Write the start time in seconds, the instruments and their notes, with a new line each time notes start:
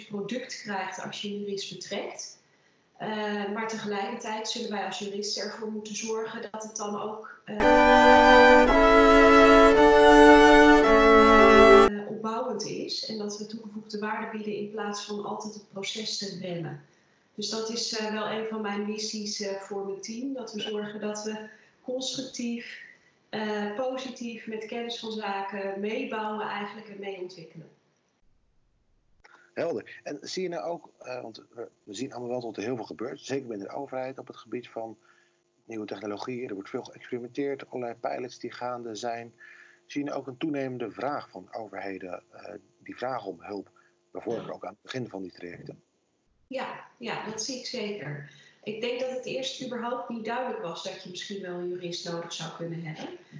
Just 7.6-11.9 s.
7.60 cello B3, trombone D4, viola B4, violin G5
8.66 cello C#4, trombone E4, viola A4, violin E5
9.74 trombone D4, cello D4, violin F#5
10.82 cello A3, trombone C#4, violin E5
11.37 viola G4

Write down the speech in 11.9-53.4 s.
opbouwend is en dat we toegevoegde waarde bieden in plaats van altijd het proces te remmen. Dus dat is uh, wel een van mijn missies uh, voor mijn team. Dat we zorgen dat we constructief, uh, positief met kennis van zaken meebouwen eigenlijk en mee ontwikkelen. Helder. En zie je nou ook, want we zien allemaal wel dat er heel veel gebeurt, zeker binnen de overheid op het gebied van nieuwe technologieën. Er wordt veel geëxperimenteerd, allerlei pilots die gaande zijn. Zie je nou ook een toenemende vraag van overheden die vragen om hulp, bijvoorbeeld ook aan het begin van die trajecten? Ja, ja, dat zie ik zeker. Ik denk dat het eerst überhaupt niet duidelijk was dat je misschien wel een jurist nodig zou kunnen hebben.